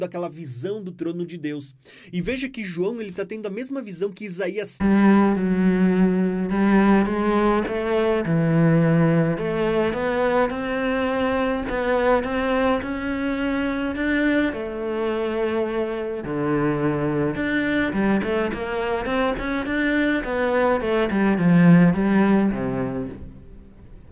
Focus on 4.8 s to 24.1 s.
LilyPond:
\new Staff \with { instrumentName = "cello" } { \time 4/4 \tempo 4 = 105 g4 fis2 g4 | gis4 a4 e2 | a4 b4 c'2 | b4 c'4 cis'2 |
d'4 a2. | d2 d'4 g8 a8 | ais4 c'8 cis'8 d'4 b4 | a8 g8 f4 g4 c4 | }